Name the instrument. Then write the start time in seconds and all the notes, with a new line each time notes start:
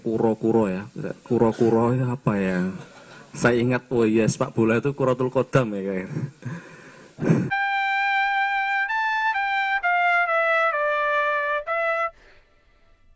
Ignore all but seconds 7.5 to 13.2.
trumpet
7.50 G5
8.88 A5
9.34 G5
9.82 F5
10.27 E5
10.72 D5
11.66 E5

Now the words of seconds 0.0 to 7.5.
kuro-kuro ya. Kuro-kuro itu apa ya? Saya ingat oh iya sepak bola itu kurotul kodam ya kayak.